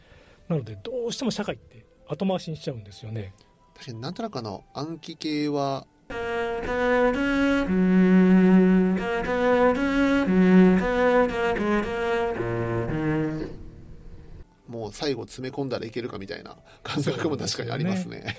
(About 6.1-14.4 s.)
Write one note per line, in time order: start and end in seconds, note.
6.10 6.62 A#3
6.66 7.14 B3
7.14 7.66 C#4
7.67 8.97 F#3
8.98 9.24 A#3
9.25 9.75 B3
9.75 10.26 C#4
10.26 10.78 F#3
10.80 11.29 B3
11.29 11.55 A#3
11.58 11.83 G#3
11.83 12.35 A#3
12.37 12.88 A#2
12.88 13.40 D#3